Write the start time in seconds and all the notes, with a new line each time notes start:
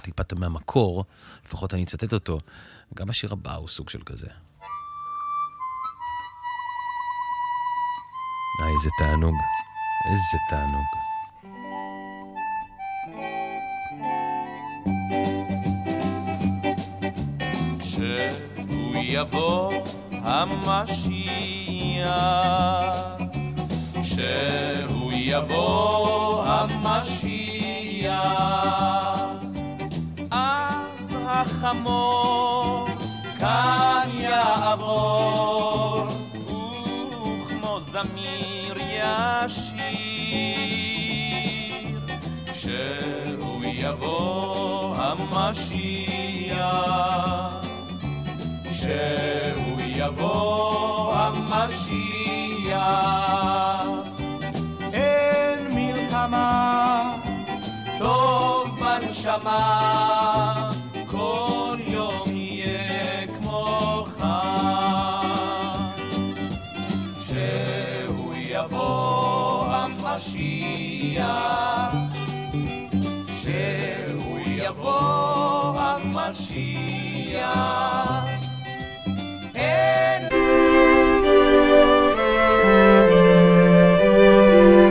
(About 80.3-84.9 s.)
80.30 C4 E4 G4 C5
81.23 B3 D4 D5
82.12 A3 A4 C5 E5
82.62 G3
83.05 F3 D5
83.98 G3 G4 B4
84.50 F4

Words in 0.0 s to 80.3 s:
טיפה מהמקור, לפחות אני אצטט אותו, גם השיר הבא הוא סוג של כזה. איזה תענוג. איזה תענוג. יבוא המשיח, כשהוא יבוא המשיח, אז החמור כאן יעבור, וכמו זמיר ישיר, כשהוא יבוא המשיח. כשהוא יבוא המשיח, אין מלחמה, טוב בנשמה, כל יום יהיה כמו חג. כשהוא יבוא המשיח, כשהוא יבוא המשיח, אין